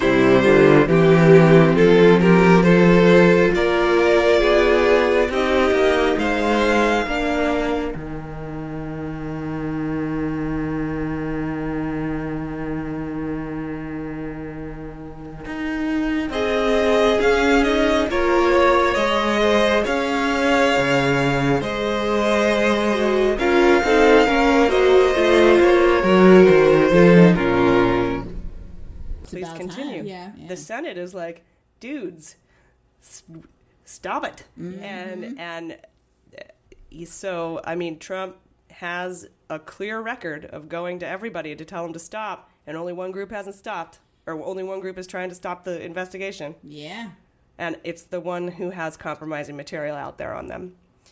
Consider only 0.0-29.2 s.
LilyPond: <<
  \new Staff \with { instrumentName = "violin" } { \time 4/4 \tempo 4 = 68 c''4 g'4 a'8 ais'8 c''4 | d''2 dis''4 f''4~ | f''4 g''2.~ | g''1~ |
g''2~ g''8 dis''4 f''8 | dis''8 cis''4 dis''4 f''4.~ | f''8 dis''2 f''4. | dis''4 cis''4 c''4 ais'4 | }
  \new Staff \with { instrumentName = "violin" } { \time 4/4 e'8 f'8 g'4 f'8 g'8 a'4 | ais'4 gis'4 g'4 c''4 | ais'1~ | ais'1~ |
ais'2~ ais'8 gis'4.~ | gis'8 ais'8 cis''4 c''8 cis''4.~ | cis''8 c''2 ais'8 a'8 ais'8 | c''4. ais'4 a'8 f'4 | }
  \new Staff \with { instrumentName = "viola" } { \time 4/4 g4 c'2 f'4~ | f'2 dis'2 | d'4 dis'2.~ | dis'1~ |
dis'2.~ dis'8 cis'8 | dis'8 f'4 gis'2~ gis'8~ | gis'2 fis'8 f'8 dis'8 cis'8 | fis'8 f'4 fis'4 f'16 dis'16 cis'4 | }
  \new Staff \with { instrumentName = "cello" } { \time 4/4 c8 d8 e4 f2 | ais4 b4 c'8 ais8 gis4 | ais4 dis2.~ | dis1~ |
dis4. dis'4 c'4 cis'8~ | cis'8 ais4 gis4 cis'4 cis8~ | cis8 gis2 cis'8 c'8 ais8~ | ais8 a8 ais8 fis8 dis8 f8 ais,4 | }
>>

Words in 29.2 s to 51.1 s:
Please continue." Yeah. Yeah. The Senate is like, "Dudes, s- stop it!" Mm-hmm. And and so I mean, Trump has a clear record of going to everybody to tell them to stop, and only one group hasn't stopped, or only one group is trying to stop the investigation. Yeah. and it's the one who has compromising material out there on them.